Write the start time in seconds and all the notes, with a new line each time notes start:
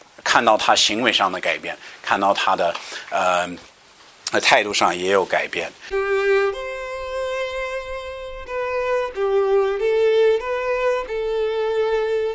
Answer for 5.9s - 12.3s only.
5.90 G4
6.52 C5
8.46 B4
9.15 G4
9.79 A4
10.40 B4
11.07 A4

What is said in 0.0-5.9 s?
看到他行为上的改变，看到他的呃态度上也有改变。